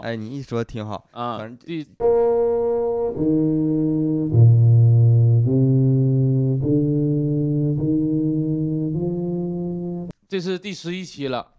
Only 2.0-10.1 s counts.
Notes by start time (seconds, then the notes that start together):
2.00 A#3
3.16 D#3
4.32 A#2
5.45 C3
6.62 D3
7.78 D#3
8.94 F3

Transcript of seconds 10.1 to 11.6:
这是第十一期了。